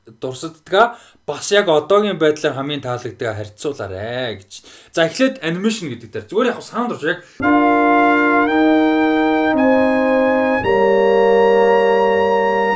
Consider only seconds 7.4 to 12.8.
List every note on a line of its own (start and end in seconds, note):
7.40 8.46 D4
7.40 8.49 F4
7.40 9.55 A#4
7.40 8.47 F5
8.46 9.52 D#4
8.46 10.61 D#4
8.46 9.54 G5
9.52 10.60 C4
9.52 10.62 C5
9.52 10.63 G#5
10.61 12.76 G3
10.61 12.76 A#3
10.61 12.76 C#5
10.61 12.76 A#5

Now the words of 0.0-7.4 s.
дурсагддаг бас яг одоогийн байдлаар хамгийн таалагддаг харьцуулаарэ гэж. За эхлээд animation гэдэг дээр зүгээр яг саунд орж яг